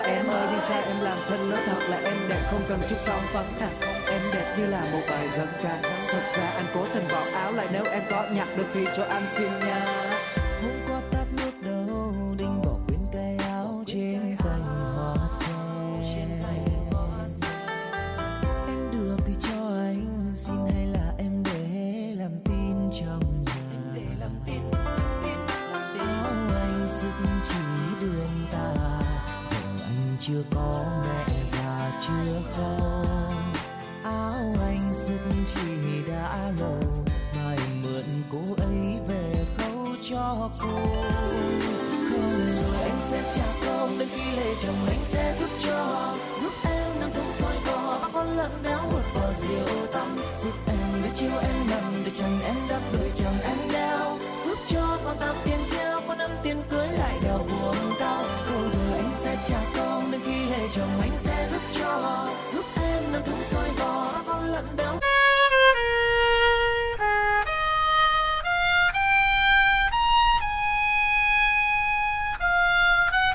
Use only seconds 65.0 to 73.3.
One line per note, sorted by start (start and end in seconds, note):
65.01 65.50 C#5
65.50 65.74 C5
65.74 66.96 A#4
66.98 67.45 G#4
67.45 68.43 D#5
68.43 68.92 F5
68.93 69.91 G5
69.91 70.40 A#5
70.41 72.37 G#5
72.39 73.11 F5
73.11 73.34 F#5